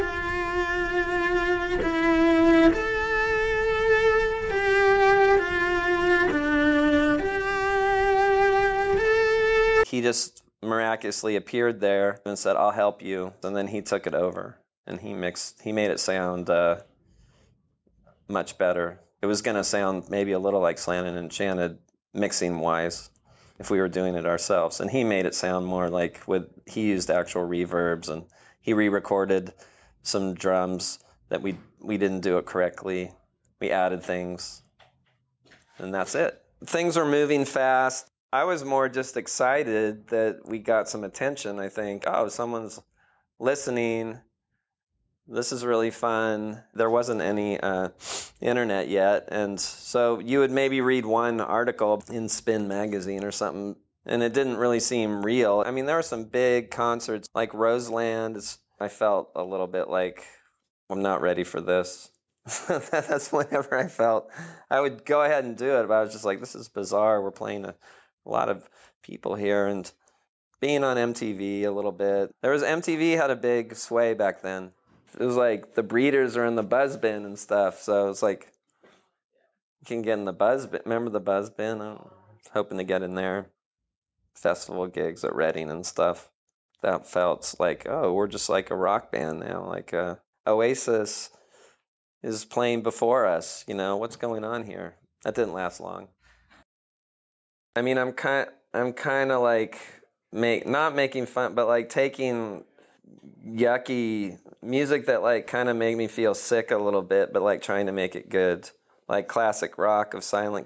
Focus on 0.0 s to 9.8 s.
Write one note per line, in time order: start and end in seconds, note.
0.00 1.79 F4
1.82 2.72 E4
2.73 4.50 A4
4.50 5.38 G4
5.38 6.28 F4
6.30 7.18 D4
7.18 8.97 G4
8.97 9.83 A4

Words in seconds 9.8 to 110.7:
he just miraculously appeared there and said, "I'll help you," and then he took it over and he mixed he made it sound uh, much better. It was going to sound maybe a little like Slanted and Enchanted mixing wise if we were doing it ourselves, and he made it sound more like with he used actual reverbs and he re-recorded some drums that we we didn't do it correctly we added things, and that's it. Things are moving fast. I was more just excited that we got some attention. I think, oh, someone's listening. This is really fun. There wasn't any uh, internet yet. And so you would maybe read one article in Spin magazine or something, and it didn't really seem real. I mean, there were some big concerts like Roseland. I felt a little bit like I'm not ready for this. That's whenever I felt I would go ahead and do it, but I was just like, this is bizarre. We're playing a, a lot of people here and being on MTV a little bit. There was MTV had a big sway back then. It was like the breeders are in the buzz bin and stuff. So it's like you can get in the buzz bin. Remember the buzz bin? I was hoping to get in there. Festival gigs at Reading and stuff. That felt like, oh, we're just like a rock band now. Like uh, Oasis is playing before us. You know, what's going on here? That didn't last long. I mean, I'm kind I'm kind of like make not making fun, but like taking yucky music that like kind of made me feel sick a little bit, but like trying to make it good, like classic rock of Silent